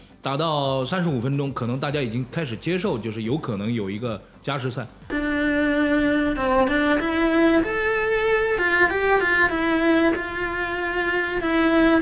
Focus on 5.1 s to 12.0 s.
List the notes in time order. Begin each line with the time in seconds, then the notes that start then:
5.10 D4
6.36 C4
6.67 D4
6.99 E4
7.63 A4
8.58 F4
8.89 G4
9.20 F4
9.50 E4
10.15 F4
11.41 E4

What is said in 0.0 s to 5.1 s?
打到三十五分钟，可能大家已经开始接受，就是有可能有一个加时赛。